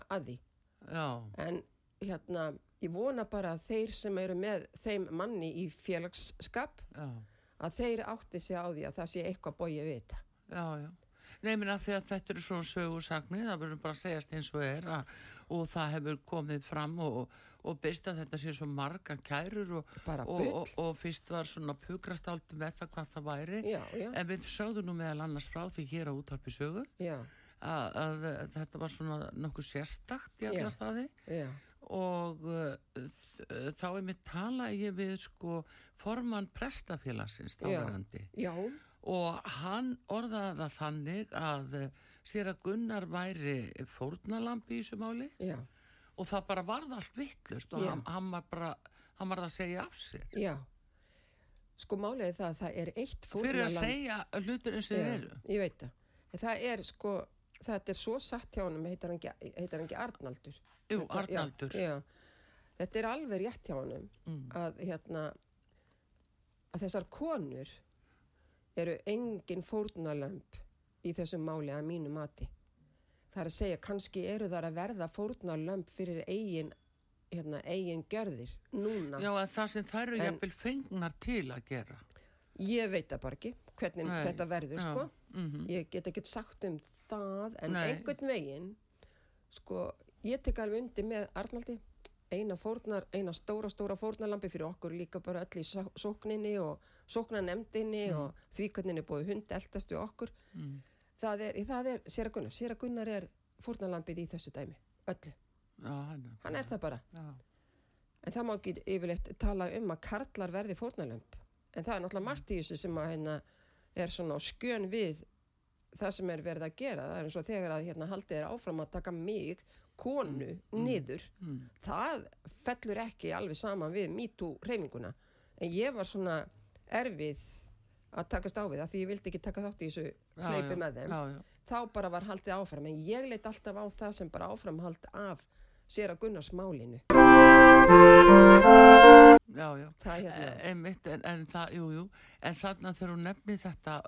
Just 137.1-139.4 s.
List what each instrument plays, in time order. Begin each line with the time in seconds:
137.10 bassoon C3, clarinet E4, oboe G4, flute C5
137.87 bassoon F3, clarinet F4, oboe A4
138.26 bassoon G3, oboe A#4
138.59 bassoon A3, clarinet C4, oboe C5, flute F5
139.01 bassoon A#3, clarinet D4